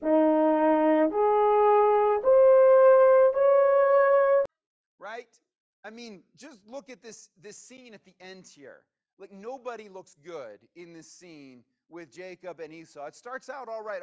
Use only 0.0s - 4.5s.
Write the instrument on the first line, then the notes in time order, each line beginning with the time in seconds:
horn
0.02 D#4
1.10 G#4
2.23 C5
3.33 C#5